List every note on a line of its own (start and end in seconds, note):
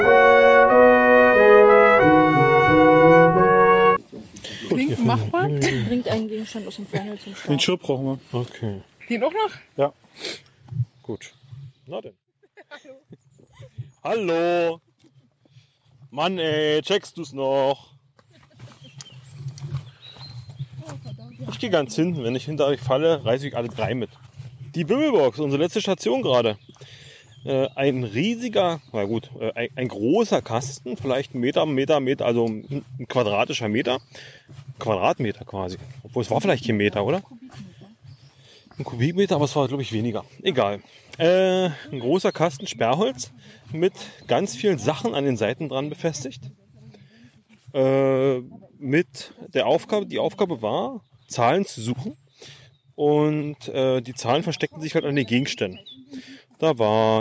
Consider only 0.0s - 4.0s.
0.00 0.70 A#3
0.00 1.37 F#4
0.00 0.68 C#5
0.00 0.66 F#5
0.68 1.33 B3
0.68 2.33 B4
0.68 1.67 D#5
1.33 1.98 G#3
1.33 1.98 G#4
1.68 1.99 E5
1.98 2.33 D#3
1.98 3.95 F#4
1.98 3.31 F#5
2.33 2.66 C#3
2.33 2.66 A#4
2.66 2.99 D#3
2.66 3.32 B4
2.99 3.32 E3
3.33 3.97 F#3
3.33 3.97 A#4
3.33 3.97 C#5